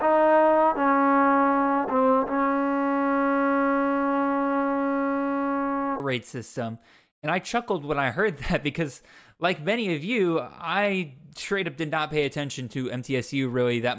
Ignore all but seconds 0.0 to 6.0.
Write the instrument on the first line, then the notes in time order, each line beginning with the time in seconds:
trombone
0.00 D#4
0.75 C#4
1.89 C4
2.27 C#4